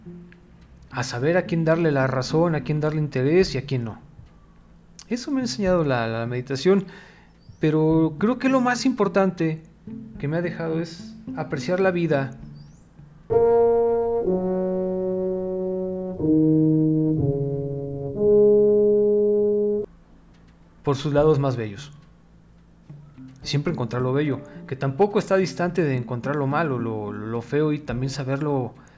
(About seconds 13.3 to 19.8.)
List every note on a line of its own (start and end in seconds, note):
13.30 14.25 A#3
14.25 16.18 F#3
16.20 17.17 D#3
17.18 18.14 C#3
18.14 19.84 G#3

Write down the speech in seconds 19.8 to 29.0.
por sus lados más bellos. siempre encontrar lo bello, que tampoco está distante de encontrar lo malo, lo, feo y también saberlo